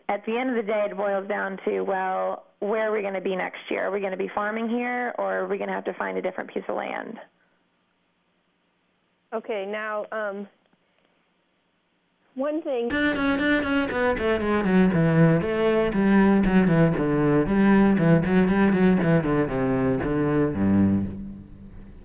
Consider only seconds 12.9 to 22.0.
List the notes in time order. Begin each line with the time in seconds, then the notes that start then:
12.90 D4
13.16 C#4
13.38 D4
13.63 C#4
13.91 B3
14.18 A3
14.40 G#3
14.64 F#3
14.93 E3
15.41 A3
15.93 G3
16.45 F#3
16.67 E3
16.97 D3
17.46 G3
17.98 E3
18.25 F#3
18.48 G3
18.72 F#3
19.02 E3
19.23 D3
19.48 C3
20.03 D3
20.54 G2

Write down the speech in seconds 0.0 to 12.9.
at the end of the day, it boils down to, well, where are we going to be next year? Are we going to be farming here, or are we going to have to find a different piece of land? Okay, now um, one thing